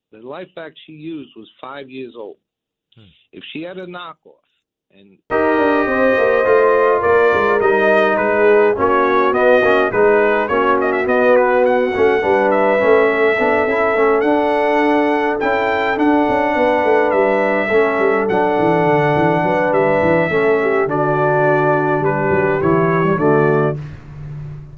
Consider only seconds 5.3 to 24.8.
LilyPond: <<
  \new Staff \with { instrumentName = "trumpet" } { \time 4/4 \tempo 4 = 104 dis''2. d''4 | dis''4 b'4 cis''4 dis''4 | b'4 cis''8 dis''16 e''16 dis''8 b'8 fis''4~ | fis''8 e''2. fis''8~ |
fis''4. g''4 fis''4.~ | fis''8 e''2 fis''4.~ | fis''4 e''2 d''4~ | d''4 b'4 cis''4 d''4 | }
  \new Staff \with { instrumentName = "horn" } { \time 4/4 ais'4 c''2 ais'4~ | ais'4 gis'4 fis'2 | gis'4 fis'2. | b'4. a'2~ a'8~ |
a'2.~ a'8 b'8~ | b'4. a'2~ a'8~ | a'8 b'4. a'8 g'8 fis'4~ | fis'4 g'2 fis'4 | }
  \new Staff \with { instrumentName = "trombone" } { \time 4/4 g'2 f'2 | dis'2 cis'4 b8 cis'8 | dis'4 cis'4 b4. cis'8 | d'4 cis'4 d'8 e'8 cis'8 d'8~ |
d'4. e'4 d'4.~ | d'4. cis'4 d'4.~ | d'2 cis'4 d'4~ | d'2 e'8. g16 a4 | }
  \new Staff \with { instrumentName = "tuba" } { \time 4/4 dis'8 d'8 c'8 ais8 a4 ais8 gis8 | g4 gis4 ais4 b8 ais8 | gis4 ais4 b4. a8 | g4 a4 b8 cis'8 a8 d'8~ |
d'4. cis'4 d'8 cis'8 b8 | a8 g4 a8 g8 fis8 e8 d8 | e8 fis8 g8 e8 a4 d4~ | d4 g8 fis8 e4 d4 | }
>>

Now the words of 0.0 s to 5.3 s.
The LifeVac she used was five years old. Hmm. If she had a knockoff and